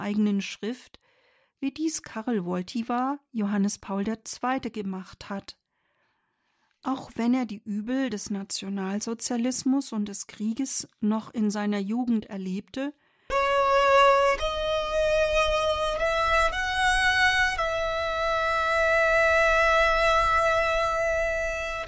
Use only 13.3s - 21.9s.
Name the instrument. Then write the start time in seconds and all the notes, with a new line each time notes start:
violin
13.30 C#5
14.39 D#5
15.98 E5
16.52 F#5
17.57 E5